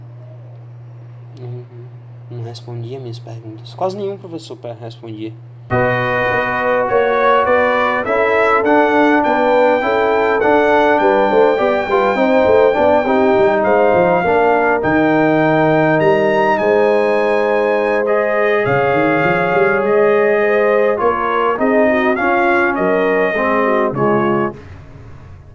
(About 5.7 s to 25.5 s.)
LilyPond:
<<
  \new Staff \with { instrumentName = "trumpet" } { \time 4/4 \tempo 4 = 102 dis''2 cis''4 d''4 | e''4 fis''4 g''2 | fis''4 g''2.~ | g''4. f''2 g''8~ |
g''4. ais''4 gis''4.~ | gis''4 dis''4 f''2 | dis''2 cis''4 dis''4 | f''4 dis''2 cis''4 | }
  \new Staff \with { instrumentName = "horn" } { \time 4/4 b'2 cis''4 b'4 | a'2 b'4 a'4~ | a'4 b'8 c''8 d''8 b'8 c''4 | d''8 g'4 c''4 ais'4.~ |
ais'2~ ais'8 c''4.~ | c''2 cis''2~ | cis''4 c''4 ais'4 gis'8 fis'8 | f'4 ais'4 gis'8 fis'8 f'4 | }
  \new Staff \with { instrumentName = "trombone" } { \time 4/4 fis'1 | e'4 d'2 e'4 | d'2 g'8 f'8 dis'4 | d'8 dis'2 d'4 dis'8~ |
dis'1~ | dis'4 gis'2.~ | gis'2 f'4 dis'4 | cis'2 c'4 gis4 | }
  \new Staff \with { instrumentName = "tuba" } { \time 4/4 b,4 b4 ais4 b4 | cis'4 d'4 b4 cis'4 | d'4 g8 a8 b8 g8 c'8 a8 | b8 c'8 g8 gis8 f8 ais4 dis8~ |
dis4. g4 gis4.~ | gis2 cis8 dis8 f8 g8 | gis2 ais4 c'4 | cis'4 fis4 gis4 cis4 | }
>>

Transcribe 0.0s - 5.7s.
não respondia minhas perguntas. Quase nenhum professor respondia.